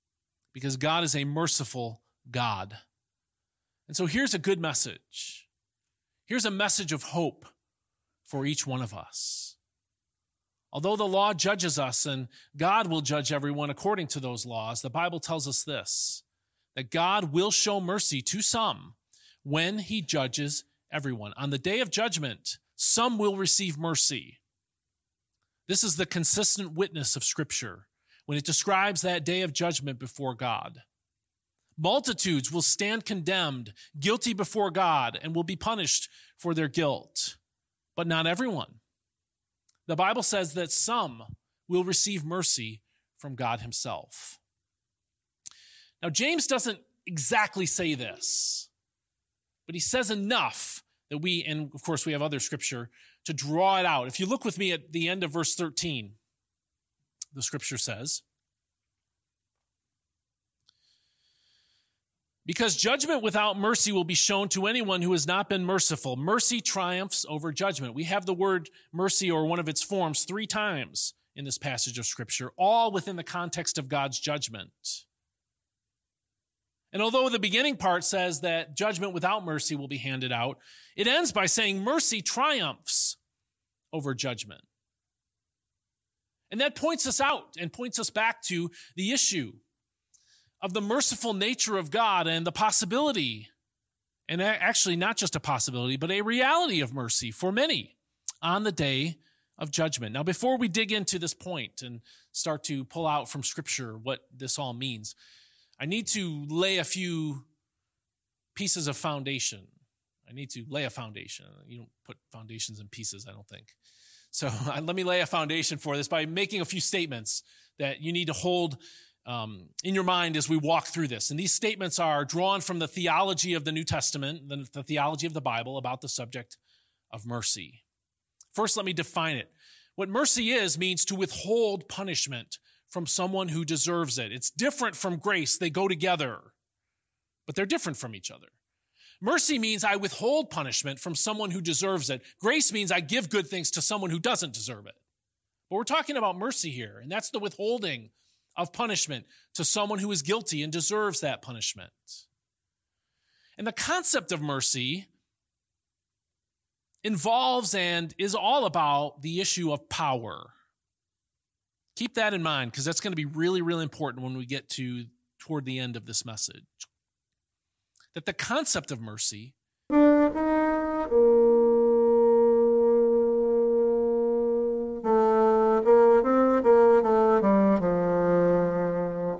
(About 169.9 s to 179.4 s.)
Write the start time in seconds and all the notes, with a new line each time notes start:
169.90 D4
170.33 D#4
171.08 A#3
175.03 A3
175.84 A#3
176.22 C4
176.63 A#3
177.02 A3
177.41 G3
177.79 F3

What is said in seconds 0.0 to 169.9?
because God is a merciful God. And so here's a good message. Here's a message of hope for each one of us. Although the law judges us and God will judge everyone according to those laws, the Bible tells us this that God will show mercy to some when he judges everyone. On the day of judgment, some will receive mercy. This is the consistent witness of Scripture when it describes that day of judgment before God. Multitudes will stand condemned, guilty before God, and will be punished for their guilt. But not everyone. The Bible says that some will receive mercy from God himself. Now, James doesn't exactly say this, but he says enough that we, and of course we have other scripture to draw it out. If you look with me at the end of verse 13, the scripture says, Because judgment without mercy will be shown to anyone who has not been merciful. Mercy triumphs over judgment. We have the word mercy or one of its forms three times in this passage of scripture, all within the context of God's judgment. And although the beginning part says that judgment without mercy will be handed out, it ends by saying mercy triumphs over judgment. And that points us out and points us back to the issue of the merciful nature of God and the possibility, and actually not just a possibility, but a reality of mercy for many on the day of judgment. Now, before we dig into this point and start to pull out from scripture what this all means, I need to lay a few pieces of foundation. I need to lay a foundation. You don't put foundations in pieces, I don't think. So let me lay a foundation for this by making a few statements that you need to hold um, in your mind as we walk through this. And these statements are drawn from the theology of the New Testament, the, the theology of the Bible about the subject of mercy. First, let me define it. What mercy is means to withhold punishment from someone who deserves it. It's different from grace. They go together, but they're different from each other. Mercy means I withhold punishment from someone who deserves it. Grace means I give good things to someone who doesn't deserve it. But we're talking about mercy here, and that's the withholding of punishment to someone who is guilty and deserves that punishment. And the concept of mercy involves and is all about the issue of power. Keep that in mind because that's going to be really, really important when we get to toward the end of this message. That the concept of mercy